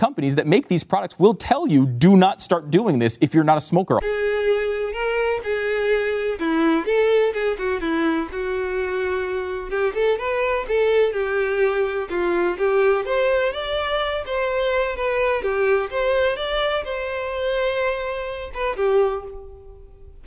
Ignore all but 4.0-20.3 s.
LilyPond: \new Staff \with { instrumentName = "violin" } { \time 4/4 \tempo 4 = 126 gis'2 ais'4 gis'4~ | gis'4 e'4 a'4 gis'8 fis'8 | e'4 fis'2. | g'8 a'8 b'4 a'4 g'4~ |
g'4 f'4 g'4 c''4 | d''4. c''4. b'4 | g'4 c''4 d''4 c''4~ | c''2~ c''8 b'8 g'4 | }